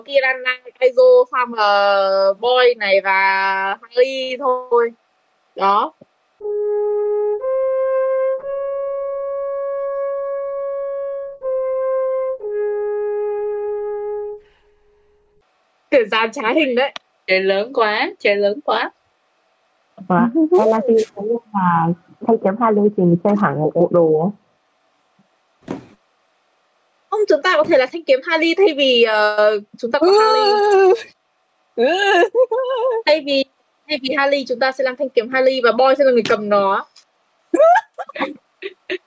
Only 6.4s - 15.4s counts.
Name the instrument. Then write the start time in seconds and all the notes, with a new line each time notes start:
horn
6.40 G#4
7.40 C5
8.40 C#5
11.41 C5
12.40 G#4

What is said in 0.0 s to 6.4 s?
Kirana, Kaizo, Farmer Boy này và Harley thôi. Đó.